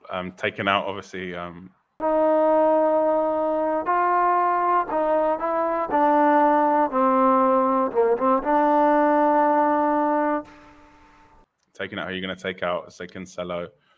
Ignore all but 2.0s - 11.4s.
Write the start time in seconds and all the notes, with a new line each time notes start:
2.00 D#4
3.85 F4
4.90 D#4
5.39 E4
5.91 D4
6.90 C4
7.92 A#3
8.17 C4
8.43 D4